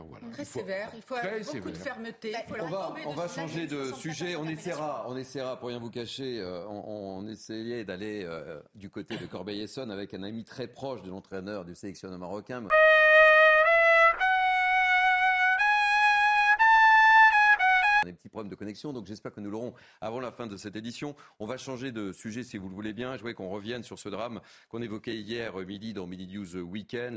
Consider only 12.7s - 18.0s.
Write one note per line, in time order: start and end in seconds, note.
12.70 13.64 D#5
13.64 14.13 E5
14.19 15.58 F#5
15.58 16.56 G#5
16.58 17.31 A5
17.31 17.56 G#5
17.59 17.82 F#5
17.82 18.03 G#5